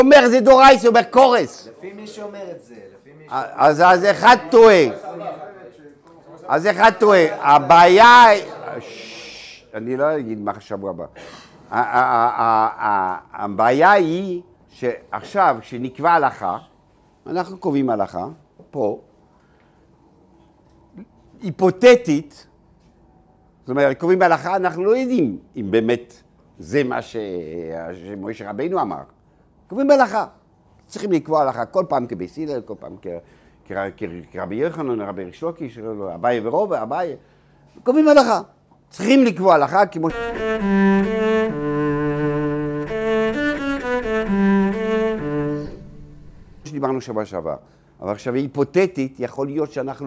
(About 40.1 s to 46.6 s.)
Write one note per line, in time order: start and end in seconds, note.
40.10 40.33 A#3
40.37 40.60 A3
40.60 41.04 G3
41.04 41.49 A3
41.49 42.87 D3
42.88 43.34 A3
43.34 43.56 D4
43.58 43.81 C#4
43.81 44.03 B3
44.03 44.26 A3
44.27 44.72 G3
44.72 45.18 A3
45.19 45.65 D3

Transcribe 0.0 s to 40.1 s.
אומר זה דורייס, הוא אומר קורס. לפי מי שאומר את זה, לפי מי אז, אז אחד טועה. אז אחד טועה. הבעיה... אני לא אגיד מה שבוע הבא. הבעיה היא שעכשיו, כשנקבע הלכה, אנחנו קובעים הלכה, פה, היפותטית, זאת אומרת, קובעים הלכה, אנחנו לא יודעים אם באמת זה מה ש- שמשה רבינו אמר. קובעים הלכה. צריכים לקבוע הלכה כל פעם כבייס הלל, כל פעם כ- כ- כרבי יוחנן, רבי ריש לוקיש, אביי ורובה, אביי. קובעים הלכה. צריכים לקבוע הלכה כמו